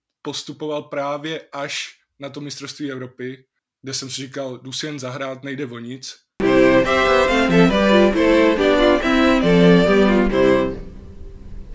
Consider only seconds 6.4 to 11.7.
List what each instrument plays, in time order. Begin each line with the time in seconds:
6.40 cello C3, viola E4, violin G4 C5
6.84 cello C4, viola G4, violin C5 E5
7.06 cello B3
7.28 cello A3, viola C4, violin F5
7.48 cello F3, violin A4 E5
7.68 cello G3, viola G4, violin B4 D5
7.91 viola F4
8.13 cello A3, viola E4, violin A4 C5
8.56 cello B3, viola D4, violin G4 D5
8.78 violin F4
9.01 cello C4, viola C4, violin E4 E5
9.40 cello F3, violin A4 D5
9.86 cello G3, viola B3, violin G4
10.08 violin F4
10.29 cello C3, viola G3, violin E4 C5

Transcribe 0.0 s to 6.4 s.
postupoval právě až na to mistrovství Evropy, kde jsem si říkal, jdu si jen zahrát, nejde o nic.